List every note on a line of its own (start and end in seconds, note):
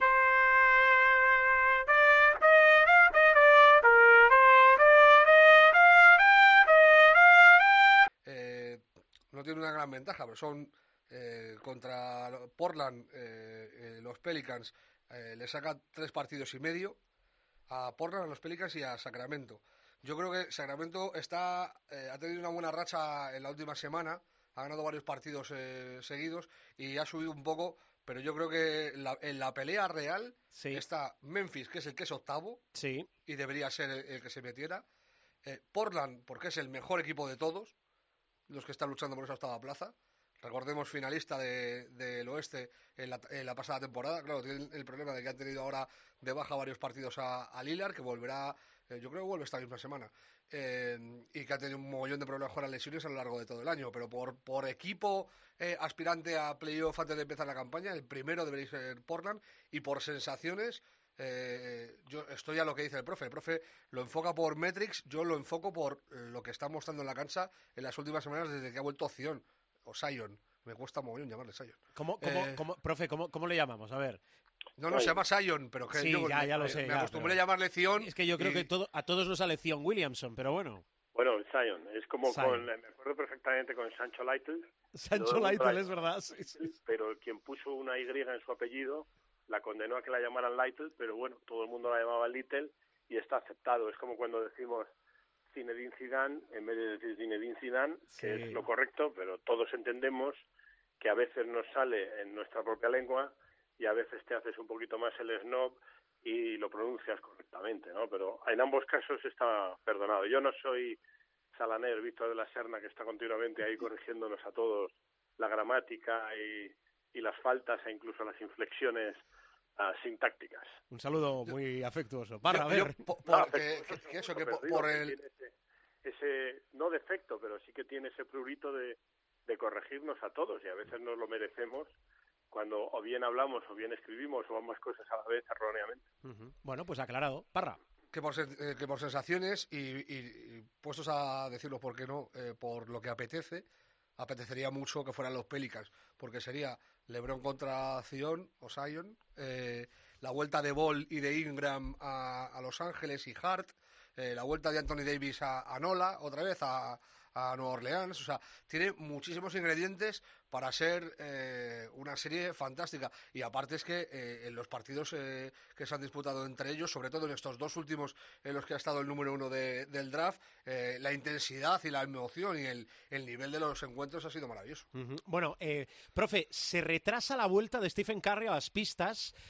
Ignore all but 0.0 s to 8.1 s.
0.00 1.87 C5
1.87 2.34 D5
2.41 2.85 D#5
2.85 3.09 F5
3.13 3.34 D#5
3.34 3.82 D5
3.83 4.30 A#4
4.30 4.77 C5
4.77 5.25 D5
5.25 5.73 D#5
5.73 6.18 F5
6.18 6.66 G5
6.67 7.14 D#5
7.14 7.59 F5
7.59 8.07 G5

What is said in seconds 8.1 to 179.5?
eh, no tiene una gran ventaja, pero son eh, contra Portland, eh, eh, los Pelicans, eh, le sacan tres partidos y medio a Portland, a los Pelicans y a Sacramento. Yo creo que Sacramento está, eh, ha tenido una buena racha en la última semana, ha ganado varios partidos eh, seguidos y ha subido un poco, pero yo creo que la- en la pelea real Sí. está Memphis, que es el que es octavo Sí. y debería ser el, el que se metiera. Eh, Portland, porque es el mejor equipo de todos, los que están luchando por esa octava plaza. Recordemos finalista de- del oeste en la, en la pasada temporada. Claro, tienen el problema de que han tenido ahora de baja varios partidos a, Lillard, que volverá, eh, yo creo que vuelve esta misma semana. Eh, y que ha tenido un mogollón de problemas con las lesiones a lo largo de todo el año. Pero por, por equipo eh, aspirante a playoff antes de empezar la campaña, el primero debería ser Portland. Y por sensaciones, yo estoy a lo que dice el profe. El profe lo enfoca por metrics, yo lo enfoco por lo que está mostrando en la cancha en las últimas semanas desde que ha vuelto Zion o Sion. Me cuesta mogollón llamarle Sion. ¿Cómo, cómo, Eh, cómo- profe, ¿cómo, cómo le llamamos? A ver. No, no, se llama Sion, pero que Sí, yo ya, me, lo sé, me ya, acostumbré pero- a llamarle Zion. Es que yo creo y- que todo, a todos nos sale Zion Williamson, pero bueno. bueno, Zion, es como Zion. con, me acuerdo perfectamente con Sancho Lytle, Sancho Lytle, Lytle. es verdad. sí, sí. pero quien puso una Y en su apellido la condenó a que la llamaran Lytle, pero bueno, todo el mundo la llamaba Little y está aceptado. Es como cuando decimos Zinedine Zidane en vez de decir Zinedine Zidane, Sí. que es lo correcto, pero todos entendemos que a veces nos sale en nuestra propia lengua y a veces te haces un poquito más el snob y lo pronuncias correctamente, ¿no? Pero en ambos casos está perdonado. Yo no soy Salaner, Víctor de la Serna, que está continuamente ahí corrigiéndonos a todos la gramática y, y las faltas e incluso las inflexiones ah, sintácticas. Un saludo muy afectuoso. Parra, a yo- ver. po- por- Ah, que, afectuoso que- que eso, que por el, ese, ese, no defecto, pero sí que tiene ese prurito de, de corregirnos a todos y a veces nos lo merecemos cuando o bien hablamos o bien escribimos o ambas cosas a la vez erróneamente. Ujú. Bueno, pues aclarado. Parra. que por, sen- eh, que por sensaciones y, y- y puestos a decirlo, ¿por qué no? Eh, por lo que apetece, apetecería mucho que fueran los Pelicans, porque sería LeBron contra Zion o Zion, eh, la vuelta de Ball y de Ingram a, a Los Ángeles y Hart, eh, la vuelta de Anthony Davis a, a Nola, otra vez a, a Nueva Orleans, o sea, tiene muchísimos ingredientes para ser eh, una serie fantástica. Y aparte es que eh, en los partidos eh, que se han disputado entre ellos, sobre todo en estos dos últimos en los que ha estado el número uno de- del draft, la intensidad y la emoción y el, el nivel de los encuentros ha sido maravilloso. Ujú. Bueno, profe, se retrasa la vuelta de Stephen Curry a las pistas